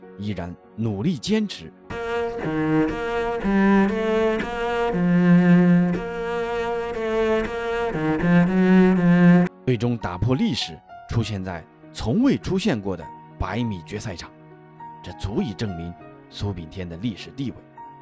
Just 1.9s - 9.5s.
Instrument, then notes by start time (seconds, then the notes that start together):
cello
1.90 A#3
2.44 D#3
2.89 A#3
3.43 G3
3.89 A3
4.42 A#3
4.93 F3
5.95 A#3
6.94 A3
7.45 A#3
7.93 D#3
8.21 F3
8.47 F#3
8.96 F3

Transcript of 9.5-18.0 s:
最终打破历史，出现在从未出现过的百米决赛场，这足以证明苏炳添的历史地位。